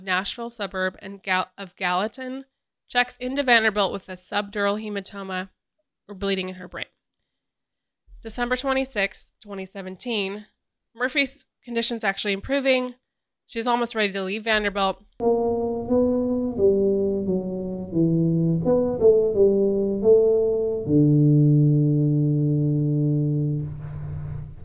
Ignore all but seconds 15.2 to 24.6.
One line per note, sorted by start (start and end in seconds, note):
15.20 15.88 A#3
15.88 16.57 B3
16.57 17.26 G3
17.26 17.91 F#3
17.91 18.60 E3
18.64 18.99 B3
19.00 19.34 A3
19.34 20.02 G3
20.02 20.86 A3
20.86 23.61 D3